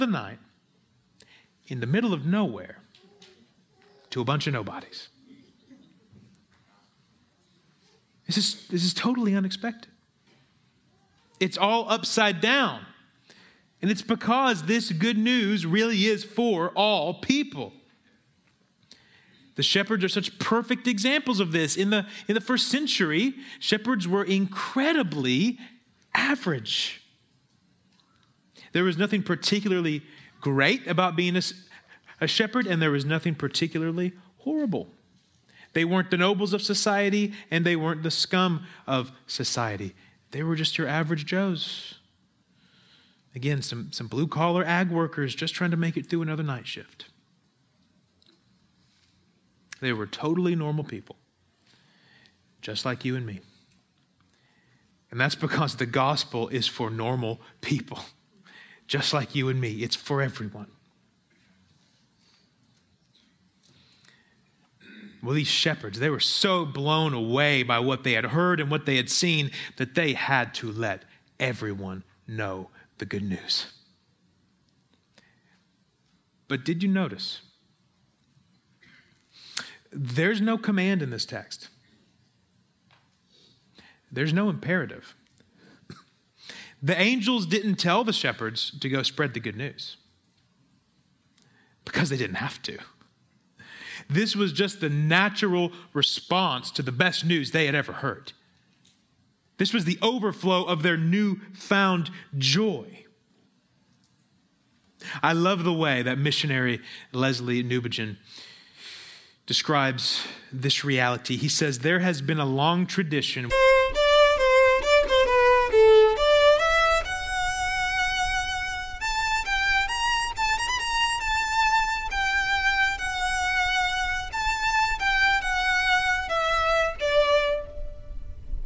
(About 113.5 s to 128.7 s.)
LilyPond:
\new Staff \with { instrumentName = "violin" } { \time 4/4 \tempo 4 = 136 c''4 d''4 c''4 d''8 c''8 | b'4 a'4 d''4 e''4 | fis''1~ | fis''8 a''4 g''4 ais''4 a''8 |
ais''16 b''16 ais''4 a''2 g''8~ | g''4. fis''2~ fis''8~ | fis''8 a''4. g''4 fis''4~ | fis''4 e''4. d''4. | }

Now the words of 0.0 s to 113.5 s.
the night, in the middle of nowhere, to a bunch of nobodies. This is, this is totally unexpected. It's all upside down. And it's because this good news really is for all people. The shepherds are such perfect examples of this. In the, in the first century, shepherds were incredibly average. There was nothing particularly great about being a, a shepherd, and there was nothing particularly horrible. They weren't the nobles of society, and they weren't the scum of society. They were just your average Joes. Again, some, some blue collar ag workers just trying to make it through another night shift. They were totally normal people, just like you and me. And that's because the gospel is for normal people, just like you and me. It's for everyone. Well, these shepherds, they were so blown away by what they had heard and what they had seen that they had to let everyone know the good news. But did you notice? There's no command in this text. There's no imperative. The angels didn't tell the shepherds to go spread the good news because they didn't have to. This was just the natural response to the best news they had ever heard. This was the overflow of their newfound joy. I love the way that missionary Lesslie Newbigin describes this reality. He says, There has been a long tradition